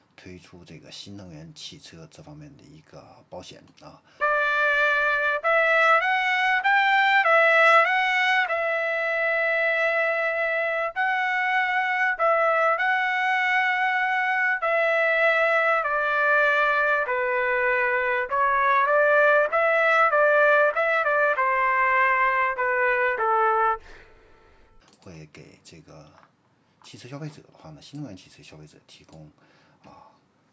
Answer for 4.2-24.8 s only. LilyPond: \new Staff \with { instrumentName = "trumpet" } { \time 4/4 \tempo 4 = 98 d''2 e''4 fis''4 | g''4 e''4 fis''4 e''4~ | e''2. fis''4~ | fis''4 e''4 fis''2~ |
fis''4 e''2 d''4~ | d''4 b'2 cis''4 | d''4 e''4 d''4 e''8 d''8 | c''2 b'4 a'4 | }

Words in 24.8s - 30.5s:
会给这个。汽车消费者的话呢，新能源汽车消费者提供啊